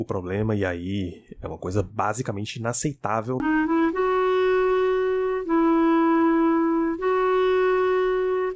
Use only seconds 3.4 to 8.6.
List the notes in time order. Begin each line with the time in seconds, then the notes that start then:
3.40 D#4
3.66 E4
3.92 F#4
5.45 E4
6.98 F#4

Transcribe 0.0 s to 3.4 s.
problema, e aí é uma coisa basicamente inaceitável